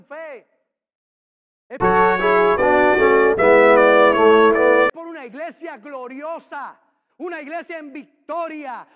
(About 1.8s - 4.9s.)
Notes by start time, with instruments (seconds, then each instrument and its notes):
1.80 tuba F#3, trombone F#4, horn A4, trumpet C#5
2.19 trombone E4, horn G#4
2.56 tuba B3, trombone D4, horn F#4, trumpet D5
2.98 tuba A3, trombone C#4
3.37 tuba G#3, trombone B3, horn E4, trumpet E5
3.76 trumpet D5
4.13 tuba A3, trombone A3, trumpet C#5
4.53 trombone B3, trumpet D5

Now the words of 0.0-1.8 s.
fe. Es